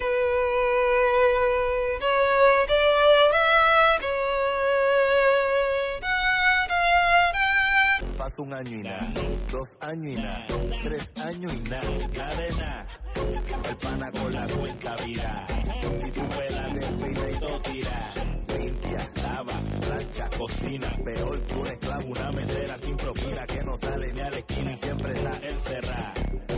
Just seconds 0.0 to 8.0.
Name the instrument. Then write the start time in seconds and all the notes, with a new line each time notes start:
violin
0.00 B4
2.00 C#5
2.68 D5
3.32 E5
4.01 C#5
6.01 F#5
6.68 F5
7.33 G5